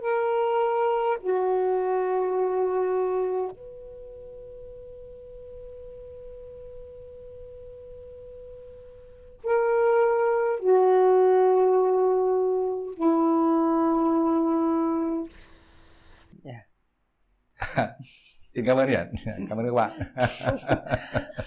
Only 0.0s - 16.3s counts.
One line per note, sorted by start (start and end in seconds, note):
0.00 1.18 A#4
1.20 3.51 F#4
3.51 9.39 B4
9.43 10.59 A#4
10.59 12.94 F#4
12.94 15.29 E4